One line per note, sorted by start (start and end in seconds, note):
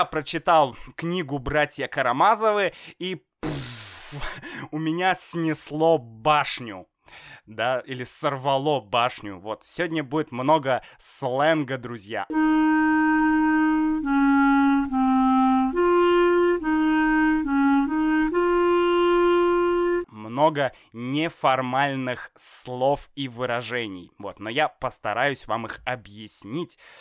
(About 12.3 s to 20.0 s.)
12.30 14.01 D#4
14.01 14.87 C#4
14.88 15.73 C4
15.73 16.59 F4
16.59 17.44 D#4
17.44 17.86 C#4
17.86 18.29 D#4
18.31 20.02 F4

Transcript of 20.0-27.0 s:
много неформальных слов и выражений. Вот, но я постараюсь вам их объяснить